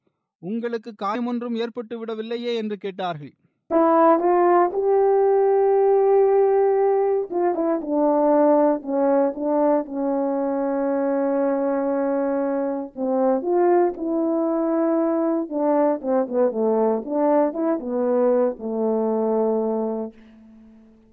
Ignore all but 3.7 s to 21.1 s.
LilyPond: \new Staff \with { instrumentName = "horn" } { \time 4/4 \tempo 4 = 117 e'4 f'4 g'2~ | g'2. f'8 e'8 | d'2 cis'4 d'4 | cis'1~ |
cis'2 c'4 f'4 | e'2. d'4 | c'8 b8 a4 d'4 e'8 b8~ | b4 a2. | }